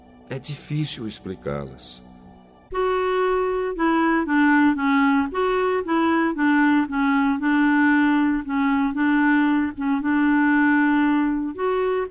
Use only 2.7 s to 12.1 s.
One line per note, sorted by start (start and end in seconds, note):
2.72 3.76 F#4
3.76 4.26 E4
4.26 4.75 D4
4.75 5.27 C#4
5.31 5.83 F#4
5.84 6.34 E4
6.34 6.86 D4
6.87 7.39 C#4
7.39 8.43 D4
8.44 8.93 C#4
8.93 9.72 D4
9.77 10.01 C#4
10.01 11.54 D4
11.54 12.07 F#4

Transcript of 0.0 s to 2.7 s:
É difícil explicá-las.